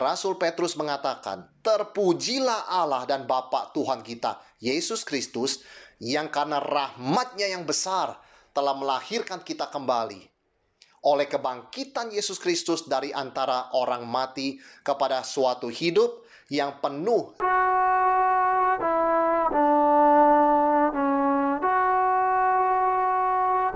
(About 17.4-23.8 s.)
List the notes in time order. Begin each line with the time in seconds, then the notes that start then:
17.40 F#4
18.80 E4
19.52 D4
20.92 C#4
21.61 F#4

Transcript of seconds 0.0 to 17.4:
Rasul Petrus mengatakan, Terpujilah Allah dan Bapa Tuhan kita, Yesus Kristus, yang karena rahmatnya yang besar telah melahirkan kita kembali oleh kebangkitan Yesus Kristus dari antara orang mati kepada suatu hidup yang penuh